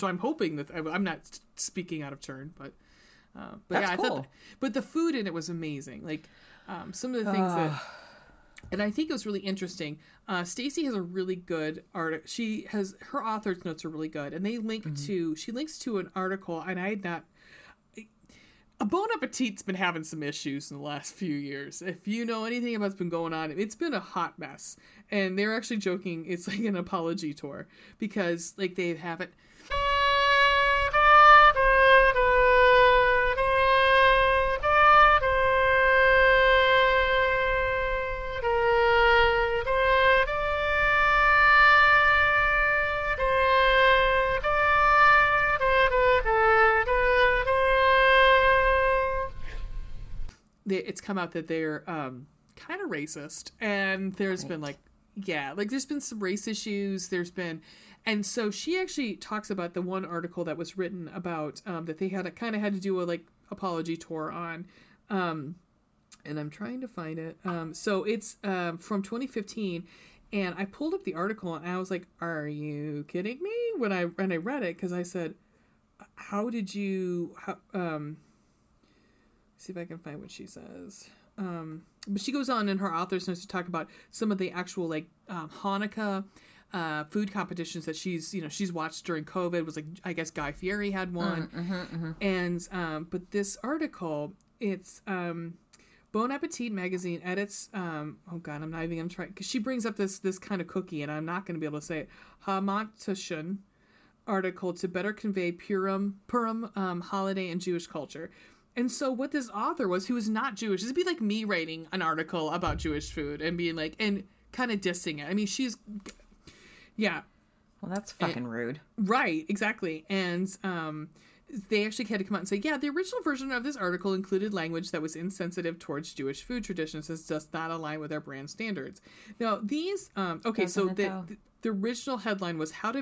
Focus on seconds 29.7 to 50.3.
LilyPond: \new Staff \with { instrumentName = "oboe" } { \time 4/4 \tempo 4 = 98 cis''2 d''4 c''4 | b'2 c''2 | d''4 c''2.~ | c''2~ c''16 ais'4.~ ais'16~ |
ais'16 c''4 d''2~ d''8.~ | d''2 c''2 | d''2 c''8 b'8 a'4 | b'4 c''2. | }